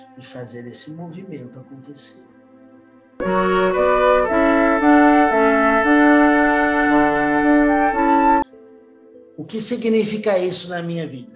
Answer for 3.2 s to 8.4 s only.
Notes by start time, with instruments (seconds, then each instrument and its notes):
3.20 bassoon F#3, clarinet F#4, oboe A#4, flute C#5
3.72 bassoon B3, oboe B4, flute D5
4.23 clarinet E4, oboe A4, flute E5
4.29 bassoon C#4
4.80 bassoon D4, clarinet D4, flute F#5
5.30 bassoon A3, clarinet C#4, flute E5
5.83 bassoon D4, clarinet D4, flute F#5
6.88 bassoon D3
7.42 bassoon D4
7.67 flute G5
7.92 bassoon C#4, clarinet E4, flute A5